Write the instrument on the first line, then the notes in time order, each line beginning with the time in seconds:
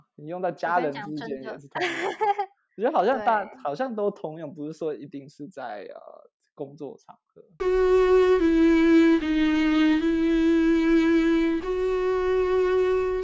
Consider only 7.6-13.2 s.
viola
7.60 F#4
8.40 E4
9.21 D#4
10.00 E4
11.63 F#4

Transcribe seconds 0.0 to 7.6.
你用在家人之间也是通用的。我觉得好像大好像都通用，不是说一定是在呃工作场合，